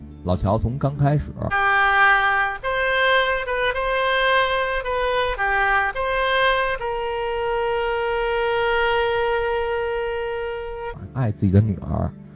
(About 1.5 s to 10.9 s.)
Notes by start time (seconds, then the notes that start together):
1.50 G4
2.63 C5
3.46 B4
3.74 C5
4.83 B4
5.37 G4
5.94 C5
6.79 A#4